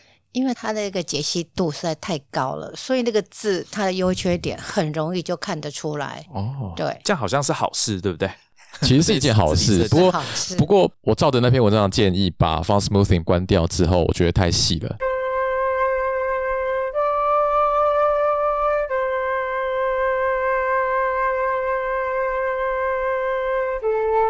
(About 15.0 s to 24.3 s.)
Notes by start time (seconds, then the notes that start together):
15.00 C5
16.93 D5
18.89 C5
23.82 A4